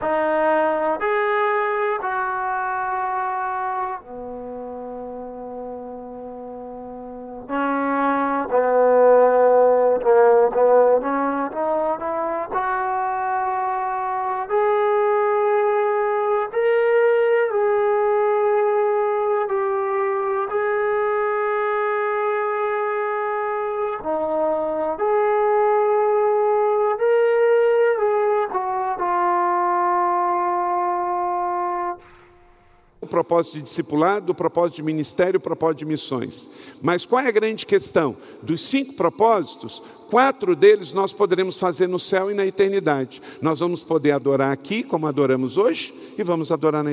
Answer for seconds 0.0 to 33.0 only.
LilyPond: \new Staff \with { instrumentName = "trombone" } { \time 4/4 \tempo 4 = 60 dis'4 gis'4 fis'2 | b2.~ b8 cis'8~ | cis'8 b4. ais8 b8 cis'8 dis'8 | e'8 fis'2 gis'4.~ |
gis'8 ais'4 gis'2 g'8~ | g'8 gis'2.~ gis'8 | dis'4 gis'2 ais'4 | gis'8 fis'8 f'2. | }